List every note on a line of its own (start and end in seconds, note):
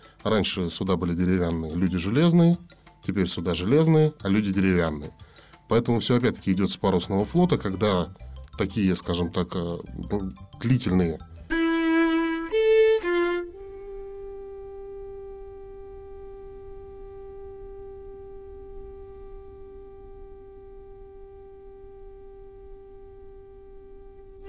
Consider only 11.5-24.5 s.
11.50 12.50 E4
12.50 13.00 A4
13.03 13.51 F4
13.51 24.49 G4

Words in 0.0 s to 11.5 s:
раньше суда были деревянные, люди железные, теперь суда железные, а люди деревянные. Поэтому все опять-таки идет с парусного флота, когда такие, скажем так, э, длительные